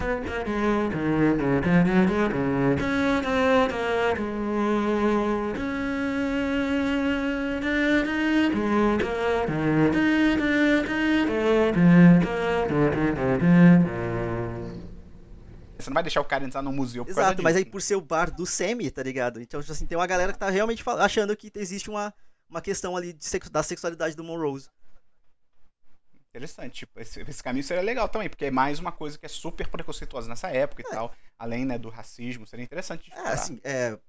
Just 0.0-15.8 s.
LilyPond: \new Staff \with { instrumentName = "cello" } { \time 4/4 \tempo 4 = 130 b8 ais8 gis4 dis4 cis8 f8 | fis8 gis8 cis4 cis'4 c'4 | ais4 gis2. | cis'1~ |
cis'8 d'4 dis'4 gis4 ais8~ | ais8 dis4 dis'4 d'4 dis'8~ | dis'8 a4 f4 ais4 d8 | dis8 c8 f4 ais,2 | }